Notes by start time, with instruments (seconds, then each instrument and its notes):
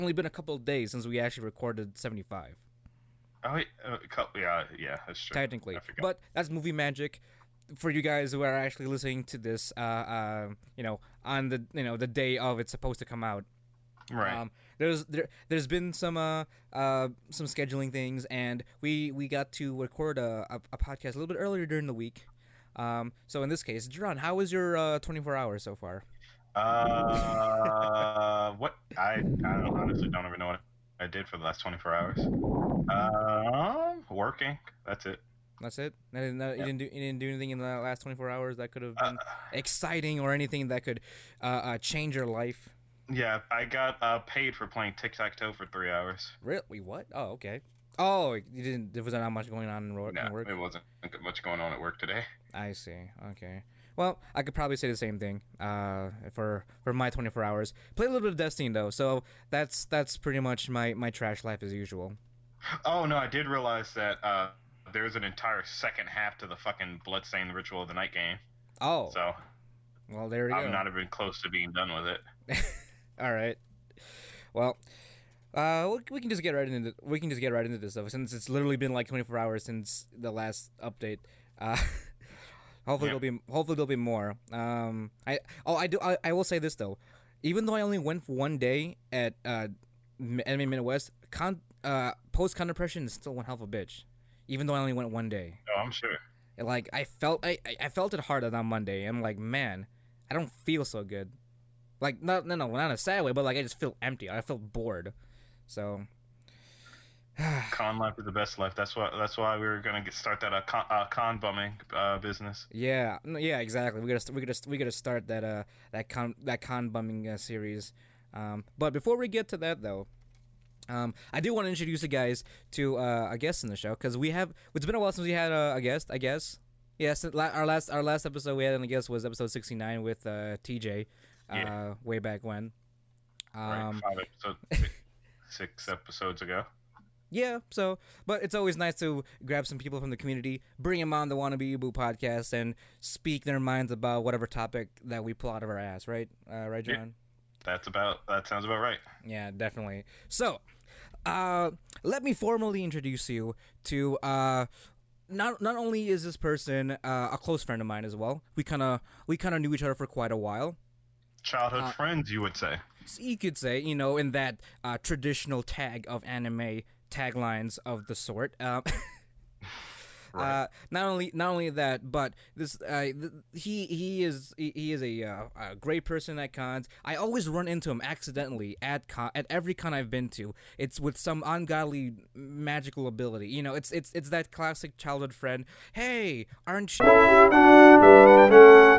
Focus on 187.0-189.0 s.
187.00 tuba C#4, trombone E4, horn A4, trumpet E5
187.27 horn G4
187.50 tuba D4, trombone D4, horn F#4, trumpet F#5
188.01 tuba G3, horn B4, trumpet E5
188.26 trumpet F#5
188.37 trumpet G5
188.49 tuba A3, trombone C#4, horn A4, trumpet F#5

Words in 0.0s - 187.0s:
only been a couple of days since we actually recorded 75. Oh, wait, uh, yeah, yeah, that's true. technically. But that's movie magic. For you guys who are actually listening to this, uh, uh, you know, on the you know the day of it's supposed to come out. right. Um, there's there there's been some uh, uh some scheduling things, and we we got to record a, a, a podcast a little bit earlier during the week. Um, so in this case, Jerron, how was your uh 24 hours so far? uh, what? I, I don't, honestly don't even know what I did for the last 24 hours. Um, working. That's it. That's it. Uh, You didn't do you didn't do anything in the last 24 hours that could have been Uh, exciting or anything that could uh, uh change your life. yeah, I got uh, paid for playing tic tac toe for three hours. Really? What? Oh, okay. Oh, you didn't. There was not much going on in, ro- in work. it wasn't much going on at work today. I see. Okay. Well, I could probably say the same thing. Uh, for for my 24 hours, played a little bit of Destiny though, so that's that's pretty much my my trash life as usual. Oh no, I did realize that uh, there's an entire second half to the fucking Bloodstained Ritual of the Night game. Oh, So well, there you I'm go. not even close to being done with it. All right. Well, uh, we, can just get right into we can just get right into this stuff since it's literally been like 24 hours since the last update. Uh, hopefully Yep. there'll be hopefully there'll be more. Um, I oh I do I, I will say this though, even though I only went for one day at uh, Anime Midwest, con uh post con depression is still one hell of a bitch. Even though I only went one day, Oh, I'm sure. And, like I felt I I- I felt it harder on Monday. I'm like man, I don't feel so good. Like not no no not in a sad way, but like I just feel empty. I feel bored. So Con life is the best life. That's why. That's why we were gonna get, start that uh, con, uh, con bumming uh, business. yeah, no, yeah, exactly. We gotta we gotta we gotta start that uh that con that con bumming uh, series. Um, but before we get to that though, um, I do want to introduce you guys to uh, a guest in the show because we have. It's been a while since we had a, a guest. I guess. Yes, our last our last episode we had on a guest was episode sixty nine with uh, TJ, uh, Yeah. way back when. Um, right, episodes, six, six episodes ago. Yeah, so but it's always nice to grab some people from the community, bring them on the Wannabe Boo podcast, and speak their minds about whatever topic that we pull out of our ass, right? Uh, right, Yeah. John? That's about. That sounds about right. Yeah, definitely. So, uh, let me formally introduce you to uh, not not only is this person uh, a close friend of mine as well. We kind of we kind of knew each other for quite a while. Childhood Uh, friends, you would say. So you could say, you know, in that uh, traditional tag of anime taglines of the sort. Right. Uh, not only not only that, but this uh, th- he he is he, he is a, uh, a great person at cons. I always run into him accidentally at con at every con I've been to. It's with some ungodly magical ability. You know, it's it's it's that classic childhood friend. Hey, aren't